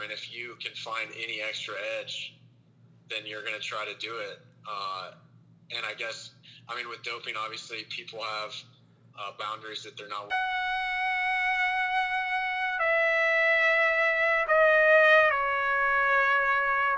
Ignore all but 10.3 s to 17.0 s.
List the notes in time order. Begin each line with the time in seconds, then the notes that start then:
10.30 F#5
12.79 E5
14.47 D#5
15.30 C#5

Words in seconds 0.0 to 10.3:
mean, if you can find any extra edge, then you're going to try to do it. Uh, and I guess, I mean, with doping, obviously, people have uh, boundaries that they're not